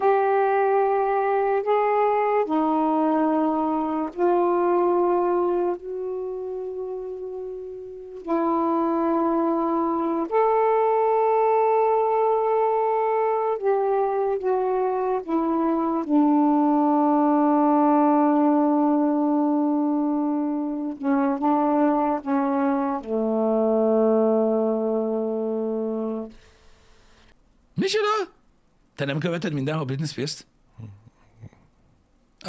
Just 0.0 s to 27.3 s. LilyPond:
\new Staff \with { instrumentName = "saxophone" } { \time 4/4 \tempo 4 = 73 g'2 gis'4 dis'4~ | dis'4 f'2 fis'4~ | fis'2 e'2~ | e'8 a'2.~ a'8~ |
a'8 g'4 fis'4 e'4 d'8~ | d'1~ | d'4. cis'8 d'4 cis'4 | a1 | }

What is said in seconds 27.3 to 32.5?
Micsoda? Te nem követed mindenhol Britney Spears-t? Oké.